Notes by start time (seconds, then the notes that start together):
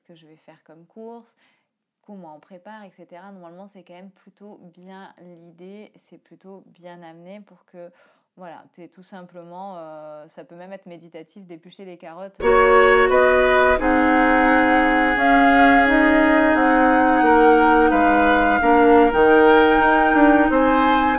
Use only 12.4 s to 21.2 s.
12.40 A#3 F#4 C#5
13.09 B3 B4 D#5
13.77 C4 D#4 G#4 F#5
15.15 C#4 F5
15.85 D#4 D#5
16.54 C4 F#5
17.21 A#3 A#4
17.90 G#3 B4 F5
18.60 A#3 D4 A#4
19.10 D#3 D#4 G5
19.79 D#4
20.14 D4
20.49 C4 C5 G#5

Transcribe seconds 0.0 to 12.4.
que je vais faire comme course, comment on prépare, etc. Normalement, c'est quand même plutôt bien l'idée, c'est plutôt bien amené pour que voilà, es tout simplement, euh, ça peut même être méditatif, d'éplucher des carottes.